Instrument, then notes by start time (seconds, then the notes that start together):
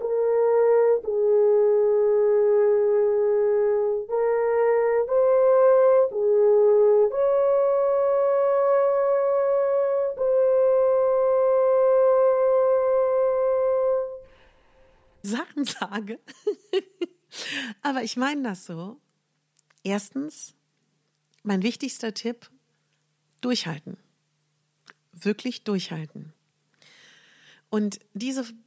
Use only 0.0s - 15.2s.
horn
0.00 A#4
1.04 G#4
4.09 A#4
5.08 C5
6.11 G#4
7.10 C#5
10.17 C5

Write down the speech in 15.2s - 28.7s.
Sachen sage. Aber ich meine das so. Erstens, mein wichtigster Tipp, durchhalten. Wirklich durchhalten. Und diese